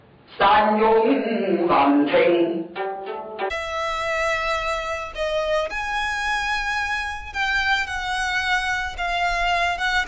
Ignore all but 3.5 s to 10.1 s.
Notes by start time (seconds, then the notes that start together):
3.50 E5
5.15 D#5
5.70 G#5
7.33 G5
7.87 F#5
8.97 F5
9.78 F#5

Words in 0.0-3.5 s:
三用难听，